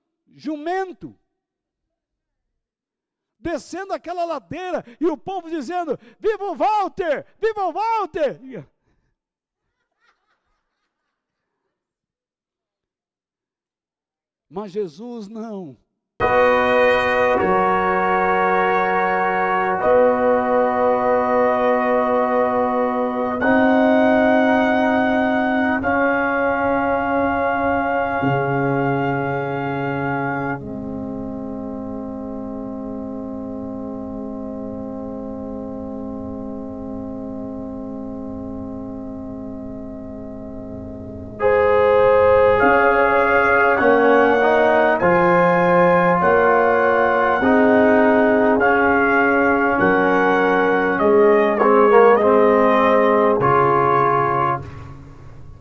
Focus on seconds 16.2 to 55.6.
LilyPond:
<<
  \new Staff \with { instrumentName = "trumpet" } { \time 4/4 \tempo 4 = 50 dis''4 cis''2 dis''4~ | dis''2 fis''2 | f''1 | dis''1~ |
dis''1~ | dis''2 f''4 fis''4 | gis''4 fis''2 f''4 | fis''4 dis''8 cis''8 dis''4 cis''4 | }
  \new Staff \with { instrumentName = "horn" } { \time 4/4 b'4 ais'2 b'4~ | b'2 gis'2~ | gis'1~ | gis'1~ |
gis'1~ | gis'4 c''4 cis''2 | c''4 cis''4 gis'2 | ais'4 gis'2. | }
  \new Staff \with { instrumentName = "trombone" } { \time 4/4 fis'1~ | fis'2 dis'2 | cis'1 | c'1~ |
c'1~ | c'4 gis'2 cis'8 dis'8 | f'2 dis'4 cis'4~ | cis'4. c'16 ais16 c'4 f'4 | }
  \new Staff \with { instrumentName = "tuba" } { \time 4/4 b4 fis2 b4~ | b2 c'2 | cis'2 cis2 | gis1~ |
gis1~ | gis2 cis'4 ais4 | f4 ais4 c'4 cis'4 | fis4 gis2 cis4 | }
>>